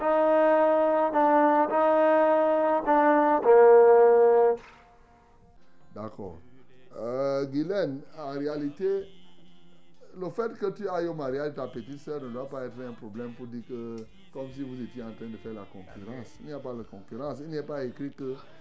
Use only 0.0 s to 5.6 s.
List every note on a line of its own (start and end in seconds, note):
0.00 1.12 D#4
1.12 1.69 D4
1.69 2.83 D#4
2.85 3.42 D4
3.43 4.56 A#3